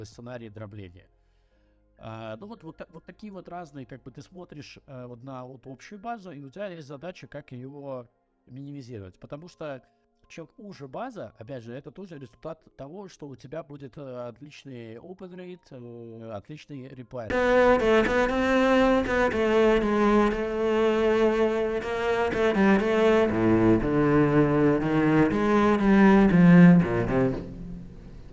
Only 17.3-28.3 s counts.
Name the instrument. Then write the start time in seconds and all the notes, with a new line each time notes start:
cello
17.30 B3
17.80 A3
18.06 B3
18.29 C4
19.06 B3
19.32 A3
19.81 G#3
20.31 A3
21.81 A#3
22.33 A3
22.54 G3
22.79 A3
23.30 A2
23.81 D3
24.80 D#3
25.31 G#3
25.79 G3
26.31 F3
26.83 A#2
27.07 C3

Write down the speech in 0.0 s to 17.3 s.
сценарий дробления. А, ну вот, вот, вот такие вот разные, как бы ты смотришь а, вот на вот общую базу, и у тебя есть задача, как ее минимизировать. Потому что чем уже база, опять же, это тоже результат того, что у тебя будет э, отличный open rate, э, отличный reply